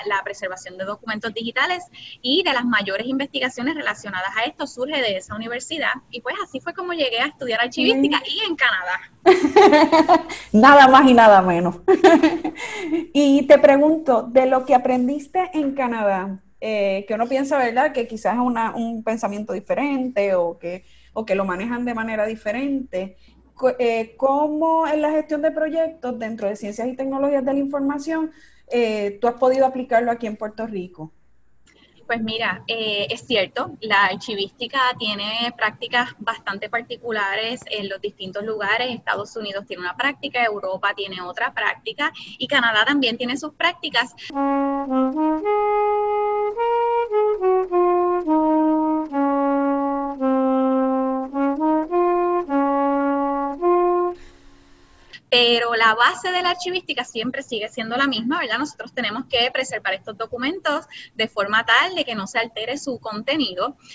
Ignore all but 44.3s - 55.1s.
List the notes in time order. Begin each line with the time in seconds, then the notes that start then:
44.30 C#4
44.86 C4
45.13 D#4
45.40 G#4
46.55 A#4
47.08 G#4
47.37 F#4
47.67 F4
48.23 D#4
49.07 C#4
50.15 C4
51.29 C#4
51.57 D#4
51.87 F4
52.44 C#4
53.57 F4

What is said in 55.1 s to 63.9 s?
pero la base de la archivística siempre sigue siendo la misma, ¿verdad? Nosotros tenemos que preservar estos documentos de forma tal de que no se altere su contenido